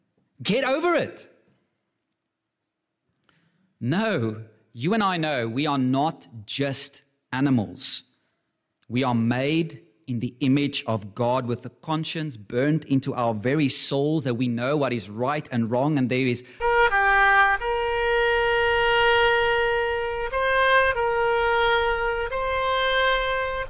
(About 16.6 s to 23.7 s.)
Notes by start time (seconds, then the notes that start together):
16.60 A#4
16.90 G4
17.60 A#4
20.31 C5
20.95 A#4
22.30 C5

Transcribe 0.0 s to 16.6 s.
Get over it. No, you and I know we are not just animals. We are made in the image of God with the conscience burnt into our very souls that we know what is right and wrong, and there is